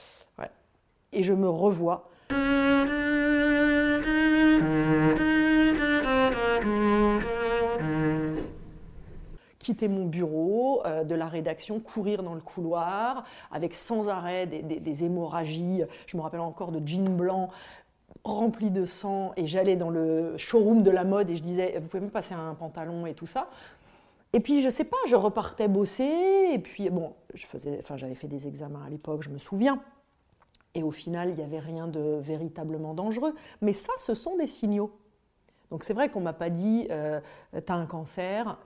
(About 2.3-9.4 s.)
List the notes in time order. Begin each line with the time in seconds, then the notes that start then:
2.30 C#4
2.87 D4
4.03 D#4
4.60 D#3
5.16 D#4
5.77 D4
6.03 C4
6.32 A#3
6.63 G#3
7.21 A#3
7.79 D#3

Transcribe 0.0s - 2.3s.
Et je me revois